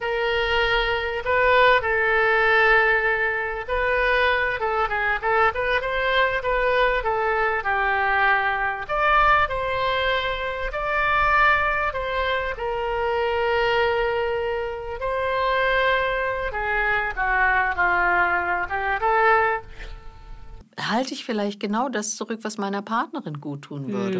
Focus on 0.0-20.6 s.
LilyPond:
\new Staff \with { instrumentName = "oboe" } { \time 4/4 \tempo 4 = 98 ais'2 b'4 a'4~ | a'2 b'4. a'8 | gis'8 a'8 b'8 c''4 b'4 a'8~ | a'8 g'2 d''4 c''8~ |
c''4. d''2 c''8~ | c''8 ais'2.~ ais'8~ | ais'8 c''2~ c''8 gis'4 | fis'4 f'4. g'8 a'4 | }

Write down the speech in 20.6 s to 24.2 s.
halte ich vielleicht genau das zurück, was meiner Partnerin gut tun würde.